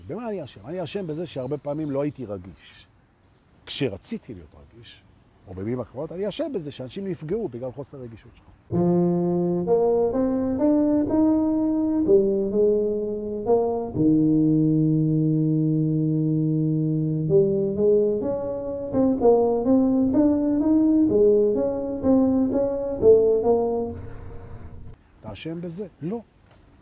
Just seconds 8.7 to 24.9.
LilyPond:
\new Staff \with { instrumentName = "tuba" } { \time 4/4 \tempo 4 = 126 f2 ais4 c'4 | d'4 dis'2 g4 | gis2 ais4 dis4~ | dis1~ |
dis2 g4 gis4 | cis'4. c'8 ais4 c'4 | d'4 dis'4 gis4 cis'4 | c'4 cis'4 a4 ais4 | }